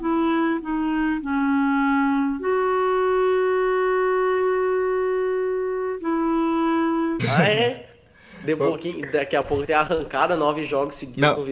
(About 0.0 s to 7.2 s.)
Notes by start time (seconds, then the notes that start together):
0.00 E4
0.61 D#4
1.21 C#4
2.39 F#4
6.00 E4